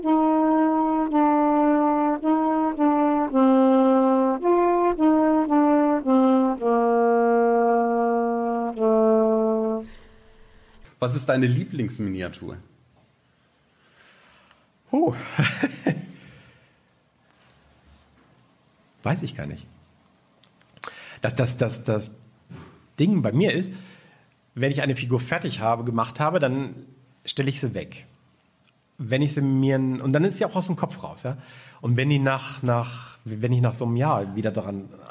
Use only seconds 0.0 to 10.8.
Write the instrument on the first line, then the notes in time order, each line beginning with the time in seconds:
saxophone
0.00 D#4
1.09 D4
2.19 D#4
2.74 D4
3.29 C4
4.39 F4
4.95 D#4
5.46 D4
6.02 C4
6.58 A#3
8.73 A3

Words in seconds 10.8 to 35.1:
Was ist deine Lieblingsminiatur? Oh. Weiß ich gar nicht. Das, das, das, das Ding bei mir ist, wenn ich eine Figur fertig habe, gemacht habe, dann stelle ich sie weg. Wenn ich sie mir, und dann ist sie auch aus dem Kopf raus, ja. Und wenn die nach, nach, wenn ich nach so einem Jahr wieder daran